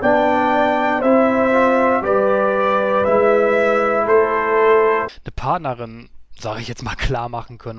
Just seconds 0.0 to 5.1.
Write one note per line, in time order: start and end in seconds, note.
0.00 1.03 B3
0.00 1.03 D4
0.00 0.99 D5
0.00 1.01 G5
0.99 2.01 C4
0.99 1.52 E4
0.99 2.01 C5
0.99 2.03 E5
1.52 2.02 F4
2.01 3.03 G3
2.01 3.04 G4
2.01 4.05 B4
2.01 3.04 D5
3.04 4.07 G#3
3.04 5.08 E4
3.04 4.06 E5
4.05 5.08 A3
4.05 5.07 A4
4.05 5.08 C5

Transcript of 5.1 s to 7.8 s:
eine Partnerin, sage ich jetzt mal, klar machen können.